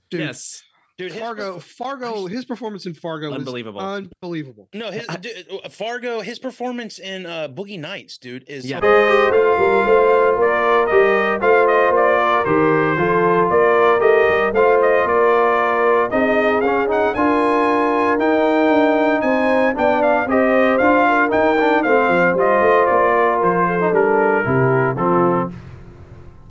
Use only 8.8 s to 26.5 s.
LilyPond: <<
  \new Staff \with { instrumentName = "trumpet" } { \time 4/4 \tempo 4 = 115 dis''4 f''2 d''4 | dis''4 f''8 dis''8 d''4 c''4~ | c''4 d''4 dis''4 f''8 dis''8 | d''2 dis''4 f''8 fis''8 |
gis''2 g''2 | gis''4 g''8 f''8 dis''4 f''4 | g''4 f''4 dis''4 d''4 | c''4 ais'2 a'4 | }
  \new Staff \with { instrumentName = "horn" } { \time 4/4 c''4. ais'8 c''4 ais'4~ | ais'4 c''4. ais'4. | a'4 ais'2 c''4 | ais'2 gis'2 |
ais'1 | c''4 d''4 c''4. ais'8~ | ais'4 c''2~ c''8 ais'8~ | ais'8 a'4. g'4 f'4 | }
  \new Staff \with { instrumentName = "trombone" } { \time 4/4 gis'8 g'8 f'2. | g'4 f'2 g'4 | f'2 g'4 f'4~ | f'2 dis'4 cis'8 dis'8 |
f'2 dis'2~ | dis'4 d'4 g'4 f'4 | dis'8 d'8 c'4 f'2~ | f'8. dis'16 d'4 e'4 c'4 | }
  \new Staff \with { instrumentName = "tuba" } { \time 4/4 gis4 a8 g8 a4 ais4 | g4 a4 ais4 dis4 | f4 ais4 a8 g8 a4 | ais2 c'4 cis'4 |
d'2 dis'4 d'4 | c'4 b4 c'4 d'4 | dis'4 a8 f8 g8 a8 ais4 | f4 g4 c4 f4 | }
>>